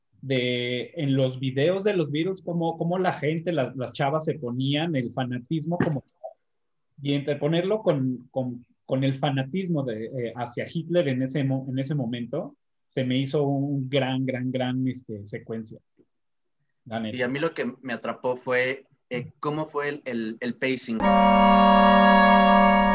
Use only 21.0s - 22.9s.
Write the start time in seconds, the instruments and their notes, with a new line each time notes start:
21.00 bassoon G3, clarinet A#3, oboe C#5, flute A#5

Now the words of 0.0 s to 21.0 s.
de en los videos de los Beatles, cómo, cómo la gente, las, las chavas se ponían el fanatismo como y interponerlo con, con, con el fanatismo de, eh, hacia Hitler en ese, en ese momento, se me hizo un gran, gran, gran este, secuencia. Y a mí lo que me atrapó fue eh, cómo fue el, el- el pacing,